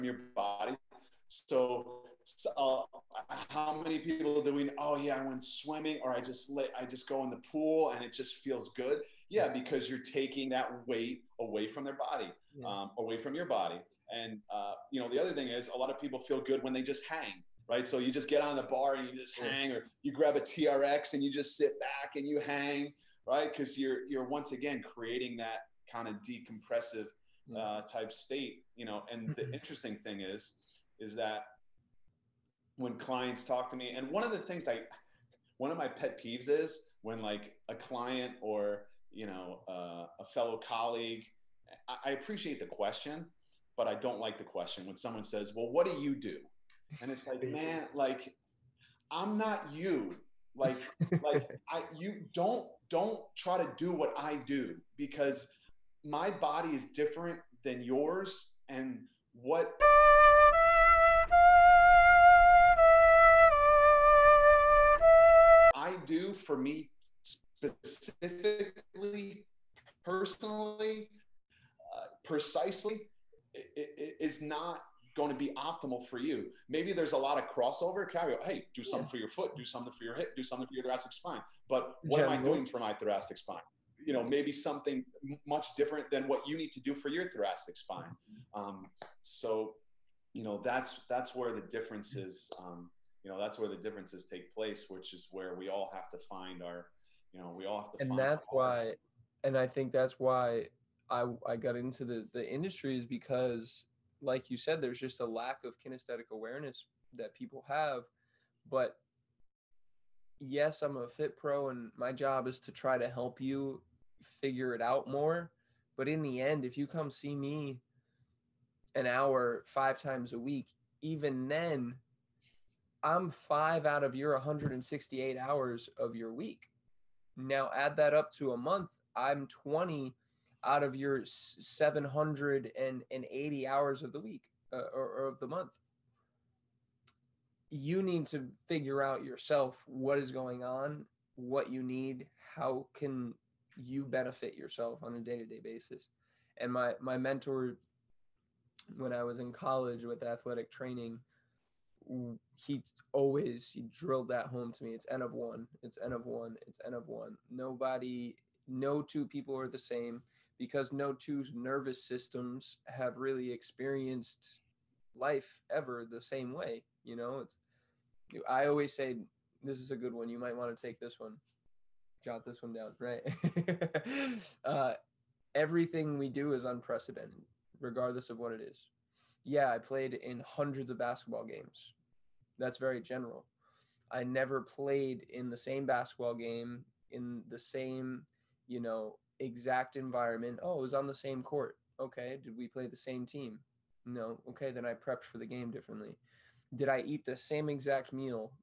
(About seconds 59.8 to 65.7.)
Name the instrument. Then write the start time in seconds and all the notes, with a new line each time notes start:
flute
59.80 D5
60.52 E5
61.30 F5
62.76 E5
63.50 D5
65.00 E5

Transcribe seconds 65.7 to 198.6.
I do for me specifically, personally, uh, precisely, is not going to be optimal for you. Maybe there's a lot of crossover. Carry, hey, do something yeah. for your foot, do something for your hip, do something for your thoracic spine. But what General. am I doing for my thoracic spine? You know, maybe something much different than what you need to do for your thoracic spine. Um, so, you know, that's that's where the differences. Um, you know, that's where the differences take place, which is where we all have to find our. You know, we all have to. And that's why, and I think that's why I I got into the the industry is because like you said, there's just a lack of kinesthetic awareness that people have. But yes, I'm a fit pro, and my job is to try to help you figure it out more. But in the end, if you come see me an hour five times a week, even then, I'm five out of your 168 hours of your week. Now add that up to a month, I'm 20 out of your 780 hours of the week uh, or, or of the month. You need to figure out yourself what is going on what you need how can you benefit yourself on a day-to-day basis. And my my mentor when i was in college with athletic training he always he drilled that home to me. It's n of one it's n of one it's n of one. Nobody no two people are the same because no two nervous systems have really experienced life ever the same way. You know, it's, I always say, this is a good one. You might want to take this one. Jot this one down, right? uh, everything we do is unprecedented, regardless of what it is. Yeah, I played in hundreds of basketball games. That's very general. I never played in the same basketball game in the same, you know, exact environment. Oh, it was on the same court. Okay. Did we play the same team? No. Okay. Then I prepped for the game differently. Did I eat the same exact meal